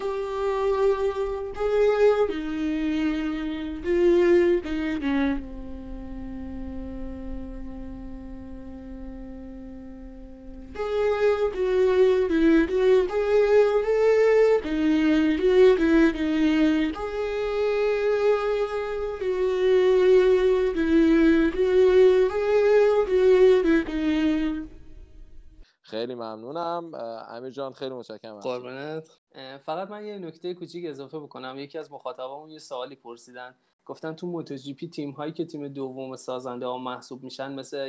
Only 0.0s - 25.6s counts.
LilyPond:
\new Staff \with { instrumentName = "viola" } { \time 4/4 \tempo 4 = 78 g'2 gis'4 dis'4~ | dis'4 f'4 dis'8 cis'8 c'4~ | c'1~ | c'2 gis'4 fis'4 |
e'8 fis'8 gis'4 a'4 dis'4 | fis'8 e'8 dis'4 gis'2~ | gis'4 fis'2 e'4 | fis'4 gis'4 fis'8. e'16 dis'4 | }